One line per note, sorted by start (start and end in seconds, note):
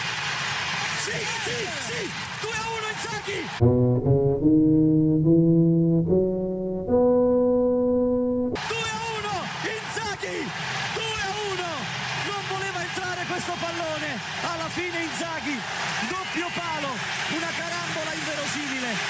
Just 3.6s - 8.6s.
3.60 4.01 B2
4.04 4.41 C#3
4.41 5.23 D#3
5.23 6.05 E3
6.08 6.87 F#3
6.87 8.52 B3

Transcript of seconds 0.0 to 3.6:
Sì, sì, sì! 2 a 1 Inzaghi!